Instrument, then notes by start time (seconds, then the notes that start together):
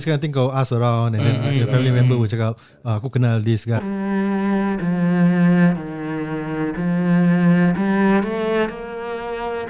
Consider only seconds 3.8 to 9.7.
cello
3.80 G3
4.80 F3
5.75 D#3
6.76 F3
7.77 G3
8.23 A3
8.69 A#3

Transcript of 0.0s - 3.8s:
this kind of thing kau ask around and then your family member will cakap ah, aku kenal this guy.